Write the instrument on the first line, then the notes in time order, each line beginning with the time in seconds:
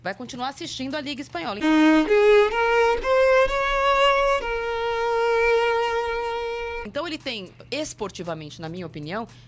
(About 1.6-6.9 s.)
violin
1.60 D#4
2.08 G#4
2.51 A#4
3.02 C5
3.48 C#5
4.40 A#4